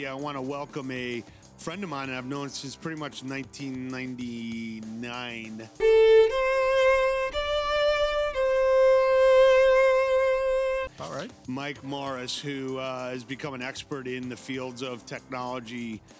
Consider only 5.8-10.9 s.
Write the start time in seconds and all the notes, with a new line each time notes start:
5.80 A4
6.29 C5
7.33 D5
8.33 C5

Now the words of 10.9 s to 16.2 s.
All right. Mike Morris, who uh, has become an expert in the fields of technology,